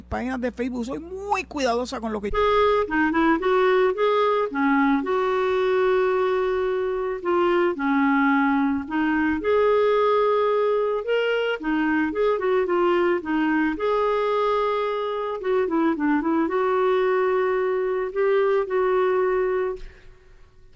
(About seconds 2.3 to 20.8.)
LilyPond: \new Staff \with { instrumentName = "clarinet" } { \time 4/4 \tempo 4 = 110 gis'4 dis'8 e'8 fis'4 gis'4 | cis'4 fis'2.~ | fis'4 f'4 cis'2 | dis'4 gis'2. |
ais'4 dis'4 gis'8 fis'8 f'4 | dis'4 gis'2. | fis'8 e'8 d'8 e'8 fis'2~ | fis'4 g'4 fis'2 | }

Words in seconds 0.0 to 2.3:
páginas de Facebook. Soy muy cuidadosa con lo que